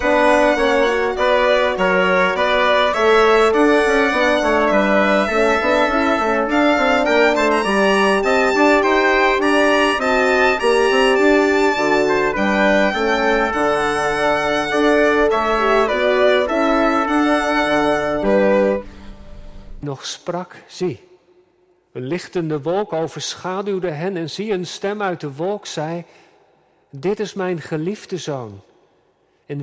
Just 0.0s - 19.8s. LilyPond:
<<
  \new Staff \with { instrumentName = "violin" } { \time 4/4 \tempo 4 = 102 fis''2 d''4 cis''4 | d''4 e''4 fis''2 | e''2. f''4 | g''8 a''16 ais''4~ ais''16 a''4 g''4 |
ais''4 a''4 ais''4 a''4~ | a''4 g''2 fis''4~ | fis''2 e''4 d''4 | e''4 fis''2 b'4 | }
  \new Staff \with { instrumentName = "trumpet" } { \time 4/4 b'4 cis''4 b'4 ais'4 | b'4 cis''4 d''4. cis''8 | b'4 a'2. | ais'8 c''8 d''4 dis''8 d''8 c''4 |
d''4 dis''4 d''2~ | d''8 c''8 b'4 a'2~ | a'4 d''4 cis''4 b'4 | a'2. g'4 | }
  \new Staff \with { instrumentName = "horn" } { \time 4/4 d'4 cis'8 fis'2~ fis'8~ | fis'4 a'2 d'4~ | d'4 cis'8 d'8 e'8 cis'8 d'4~ | d'4 g'2.~ |
g'4 fis'4 g'2 | fis'4 d'4 cis'4 d'4~ | d'4 a'4. g'8 fis'4 | e'4 d'2. | }
  \new Staff \with { instrumentName = "bassoon" } { \time 4/4 b4 ais4 b4 fis4 | b4 a4 d'8 cis'8 b8 a8 | g4 a8 b8 cis'8 a8 d'8 c'8 | ais8 a8 g4 c'8 d'8 dis'4 |
d'4 c'4 ais8 c'8 d'4 | d4 g4 a4 d4~ | d4 d'4 a4 b4 | cis'4 d'4 d4 g4 | }
>>